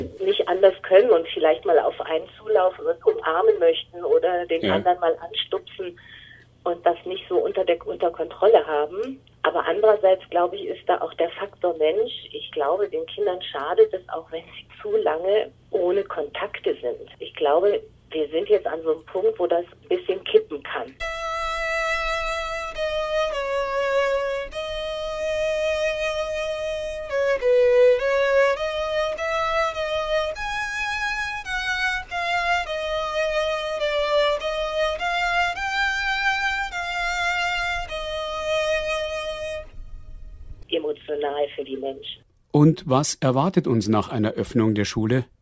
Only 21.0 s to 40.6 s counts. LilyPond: \new Staff \with { instrumentName = "violin" } { \time 4/4 \tempo 4 = 103 e''2. dis''4 | cis''2 dis''2~ | dis''2~ dis''8 cis''8 b'4 | cis''4 dis''4 e''4 dis''4 |
gis''2 fis''4 f''4 | dis''2 d''4 dis''4 | f''4 g''2 f''4~ | f''4 dis''2. | }